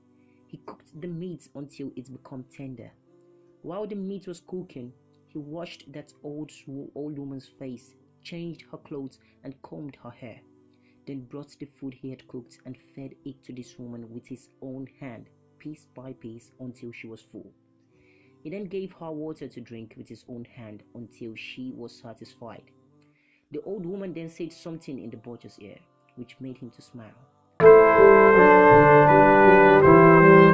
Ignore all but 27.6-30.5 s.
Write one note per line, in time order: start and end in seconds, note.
27.60 27.97 A3
27.60 28.33 E4
27.60 29.06 A4
27.60 29.08 C5
27.97 28.34 G3
28.34 28.70 F#3
28.34 29.83 D4
28.71 29.08 D3
29.08 29.44 G3
29.08 30.54 G4
29.08 29.81 B4
29.44 29.81 F#3
29.81 30.54 E3
29.81 30.20 E4
29.81 30.54 C5
30.20 30.54 G3